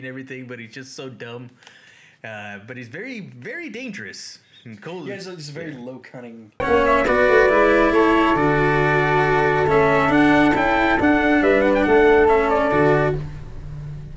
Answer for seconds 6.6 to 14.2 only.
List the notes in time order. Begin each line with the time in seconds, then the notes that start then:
6.60 C#4 C#5 F#5
6.66 A#3
6.85 E5
7.04 B3 F#4 B4 D5
7.28 A3
7.49 G#3 E4
7.91 A3 A4 C#5
8.34 D3 F#4 D5
9.65 A3 C#4 E5
10.08 D4 F#5
10.54 C#4 E4 G5
10.99 D4 F#5
11.41 G3 B4 E5
11.61 F#5
11.74 G5
11.83 A3 A4 F#5
12.28 C#4 E5
12.49 D5
12.71 D3 F#4